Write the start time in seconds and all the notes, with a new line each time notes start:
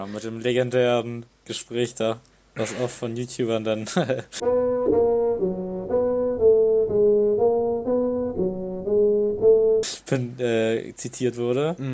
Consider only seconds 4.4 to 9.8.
4.41 B3
4.91 A#3
5.39 F#3
5.89 B3
6.38 A3
6.88 G#3
7.38 A#3
7.85 B3
8.37 F#3
8.85 G#3
9.40 A3